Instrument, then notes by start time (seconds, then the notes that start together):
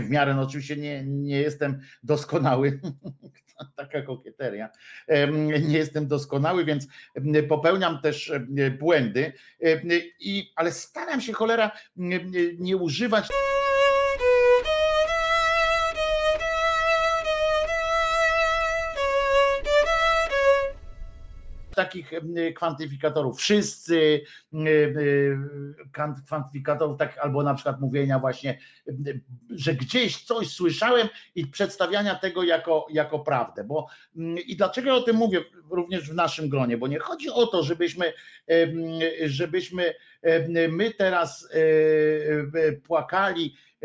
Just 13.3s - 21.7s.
violin
13.30 C#5
14.19 B4
14.64 D#5
15.07 E5
15.94 D#5
16.39 E5
17.23 D#5
17.67 E5
18.95 C#5
19.65 D5
19.85 E5
20.29 C#5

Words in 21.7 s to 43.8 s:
takich kwantyfikatorów. Wszyscy kwantyfikatorów, tak albo na przykład mówienia właśnie, że gdzieś coś słyszałem i przedstawiania tego jako, jako prawdę. Bo i dlaczego o tym mówię również w naszym gronie, bo nie chodzi o to, żebyśmy, żebyśmy my teraz płakali